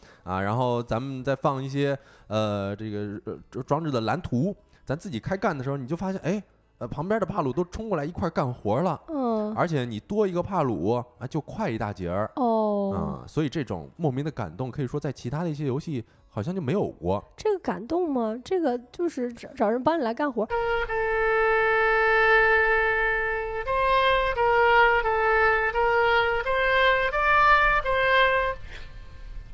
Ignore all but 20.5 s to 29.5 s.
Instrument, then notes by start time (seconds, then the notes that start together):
oboe
20.50 A#4
20.88 A4
23.65 C5
24.36 A#4
25.03 A4
25.73 A#4
26.45 C5
27.12 D5
27.84 C5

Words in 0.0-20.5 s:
啊，然后咱们再放一些呃这个呃装置的蓝图，咱自己开干的时候，你就发现哎呃旁边的帕鲁都冲过来一块儿干活了，嗯，而且你多一个帕鲁啊就快一大截儿哦，嗯，所以这种莫名的感动，可以说在其他的一些游戏好像就没有过。这个感动吗？这个就是找找人帮你来干活。